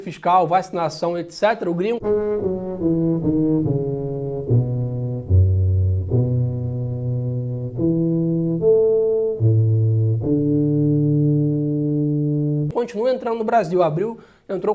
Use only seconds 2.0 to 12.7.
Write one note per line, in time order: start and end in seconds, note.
2.02 2.41 G#3
2.41 2.80 F#3
2.80 3.21 E3
3.23 3.64 D#3
3.64 4.47 C#3
4.49 5.27 B2
5.27 6.09 F#2
6.11 7.75 B2
7.78 8.59 E3
8.59 9.39 A3
9.39 10.21 A2
10.23 12.69 D3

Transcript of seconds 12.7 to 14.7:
continua entrando no Brasil. Abril entrou